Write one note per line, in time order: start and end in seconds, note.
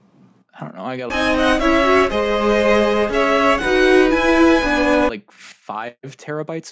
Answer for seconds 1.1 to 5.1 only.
1.10 1.60 C4
1.10 1.61 D#4
1.10 1.60 D#5
1.10 1.35 G#5
1.38 1.59 F#5
1.59 2.10 C#4
1.59 1.82 E4
1.59 2.10 C#5
1.59 2.09 E5
1.82 2.07 F#4
2.10 3.09 G#3
2.10 3.60 G#4
2.10 3.10 C5
2.10 3.10 D#5
3.09 3.59 C#4
3.09 3.61 C#5
3.09 3.57 E5
3.57 4.13 D#4
3.57 5.09 B4
3.57 4.07 F#5
3.64 4.09 F#4
4.09 4.59 E4
4.09 4.62 E4
4.09 5.09 G#5
4.62 5.09 B3
4.62 5.09 D4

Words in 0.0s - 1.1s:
I don't know, I got